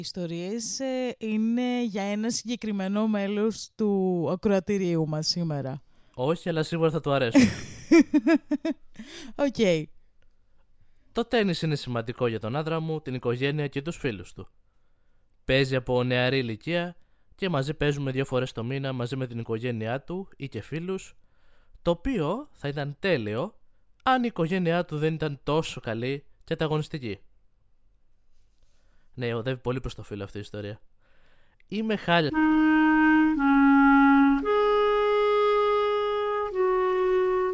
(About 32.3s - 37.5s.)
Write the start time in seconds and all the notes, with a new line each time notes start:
32.30 D#4
33.35 C#4
34.41 G#4
36.51 F#4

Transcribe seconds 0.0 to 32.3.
ιστορίες ε, είναι για ένα συγκεκριμένο μέλος του ακροατηρίου μας σήμερα. Όχι, αλλά σίγουρα θα του αρέσουν. Οκ. Το τέννις είναι σημαντικό για τον άντρα μου, την οικογένεια και τους φίλους του. Παίζει από νεαρή ηλικία και μαζί παίζουμε δύο φορές το μήνα μαζί με την οικογένειά του ή και φίλους, το οποίο θα ήταν τέλειο αν η οικογένειά του δεν ήταν τόσο καλή και ανταγωνιστική. Ναι, οδεύει πολύ προς το φίλο αυτή η ιστορία. Είμαι χάλια